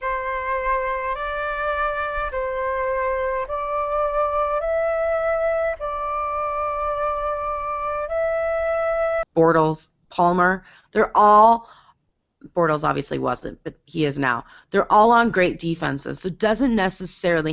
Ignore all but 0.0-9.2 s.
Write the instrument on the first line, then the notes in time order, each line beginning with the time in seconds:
flute
0.01 C5
1.15 D5
2.31 C5
3.47 D5
4.60 E5
5.79 D5
8.08 E5